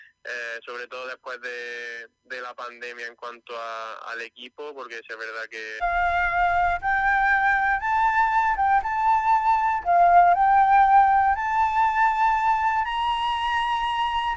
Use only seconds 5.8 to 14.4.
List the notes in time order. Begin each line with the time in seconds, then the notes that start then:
5.80 F5
6.81 G5
7.80 A5
8.56 G5
8.83 A5
9.84 F5
10.34 G5
11.35 A5
12.84 A#5